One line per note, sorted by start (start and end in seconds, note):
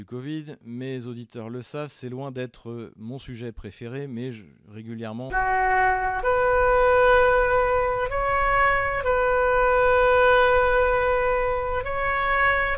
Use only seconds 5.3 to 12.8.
5.30 6.23 F#4
6.23 8.10 B4
8.10 9.03 C#5
9.04 11.84 B4
11.84 12.77 C#5